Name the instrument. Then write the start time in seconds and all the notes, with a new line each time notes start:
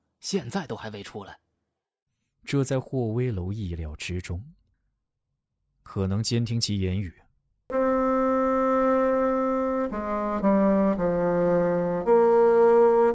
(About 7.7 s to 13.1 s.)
bassoon
7.70 C4
9.91 G#3
10.41 G3
10.97 F3
12.04 A#3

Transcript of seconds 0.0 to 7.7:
现在都还未出来。”这在霍威楼意料之中。可能监听其言语。